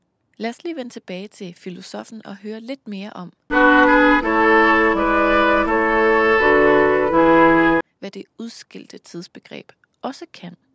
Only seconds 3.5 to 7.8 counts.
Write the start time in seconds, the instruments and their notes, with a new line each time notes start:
3.50 bassoon B3, clarinet D4, oboe F#4, flute B4
3.86 oboe G#4
4.20 bassoon A3, clarinet E4, oboe A4, flute C#5
4.94 bassoon G#3, oboe B4, flute D5
5.65 bassoon A3, oboe A4, flute C#5
6.39 bassoon D3, clarinet F#4, flute B4
7.09 bassoon E3, clarinet E4, oboe G#4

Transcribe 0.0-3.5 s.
Lad os lige vende tilbage til filosofen og høre lidt mere om,